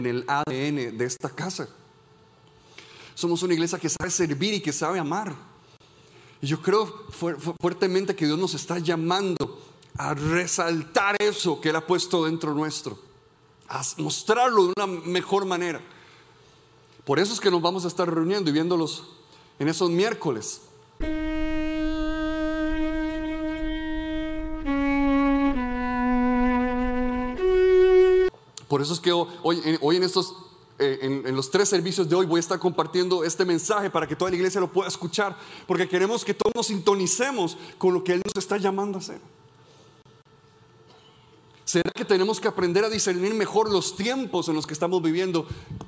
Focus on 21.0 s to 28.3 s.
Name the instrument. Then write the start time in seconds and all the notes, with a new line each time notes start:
viola
21.02 D#4
24.64 C#4
25.55 B3
27.38 F#4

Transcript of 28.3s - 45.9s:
Por eso es que hoy, en estos eh, en, los tres servicios de hoy voy a estar compartiendo este mensaje para que toda la iglesia lo pueda escuchar, porque queremos que todos nos sintonicemos con lo que Él nos está llamando a hacer. ¿Será que tenemos que aprender a discernir mejor los tiempos en los que estamos viviendo